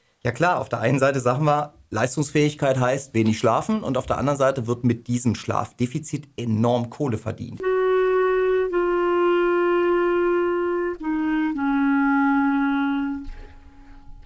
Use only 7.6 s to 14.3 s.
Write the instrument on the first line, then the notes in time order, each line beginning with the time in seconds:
clarinet
7.60 F#4
8.69 F4
11.00 D#4
11.54 C#4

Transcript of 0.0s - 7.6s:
ja klar, auf der einen Seite sagen wir, Leistungsfähigkeit heißt wenig schlafen und auf der anderen Seite wird mit diesem Schlafdefizit enorm Kohle verdient.